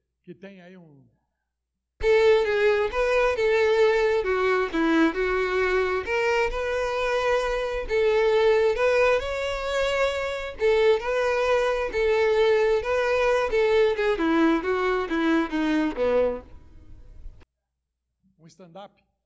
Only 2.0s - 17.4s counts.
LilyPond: \new Staff \with { instrumentName = "violin" } { \time 4/4 \tempo 4 = 133 a'4 gis'4 b'4 a'4~ | a'4 fis'4 e'4 fis'4~ | fis'4 ais'4 b'2~ | b'4 a'2 b'4 |
cis''2. a'4 | b'2 a'2 | b'4. a'4 gis'8 e'4 | fis'4 e'4 dis'4 b4 | }